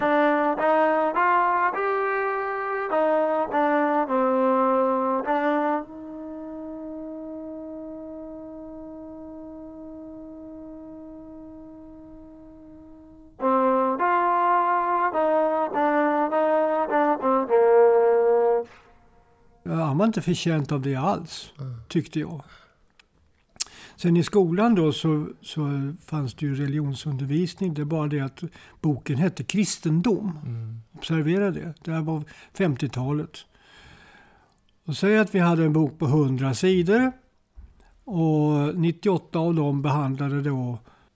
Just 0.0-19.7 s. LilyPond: \new Staff \with { instrumentName = "trombone" } { \time 4/4 \tempo 4 = 103 d'4 dis'4 f'4 g'4~ | g'4 dis'4 d'4 c'4~ | c'4 d'4 dis'2~ | dis'1~ |
dis'1~ | dis'2. c'4 | f'2 dis'4 d'4 | dis'4 d'8 c'8 ais2 | }